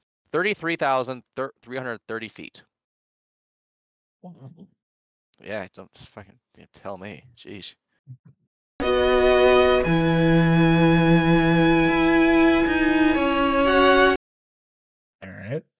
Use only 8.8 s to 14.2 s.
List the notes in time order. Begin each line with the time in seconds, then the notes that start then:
8.80 B3 F#4 B4 D#5
9.84 E3 E4 G#5
11.88 E4
12.66 D#4
13.14 C#4 C#5
13.65 F#4 F#5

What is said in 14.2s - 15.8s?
All right.